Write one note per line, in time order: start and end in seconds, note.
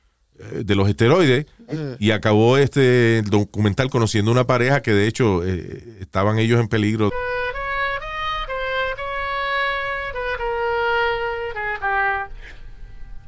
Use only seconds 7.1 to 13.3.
7.10 7.53 B4
7.53 8.00 C#5
8.00 8.47 D#5
8.48 8.95 C5
8.97 10.13 C#5
10.13 10.37 B4
10.38 11.54 A#4
11.54 11.78 G#4
11.81 12.28 G4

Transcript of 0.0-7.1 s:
eh, de los esteroides y acabó este documental conociendo una pareja que de hecho eh, estaban ellos en peligro